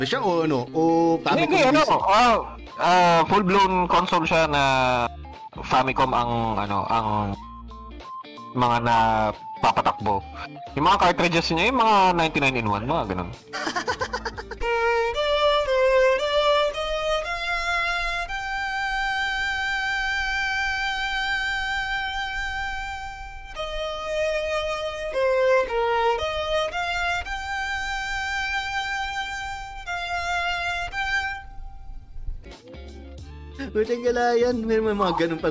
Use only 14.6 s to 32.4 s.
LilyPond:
\new Staff \with { instrumentName = "violin" } { \time 4/4 \tempo 4 = 114 ais'4 d''4 c''4 d''4 | dis''4 f''2 g''4~ | g''1~ | g''1~ |
g''4 dis''2. | c''4 ais'4 dis''4 f''4 | g''1~ | g''4 f''2 g''4 | }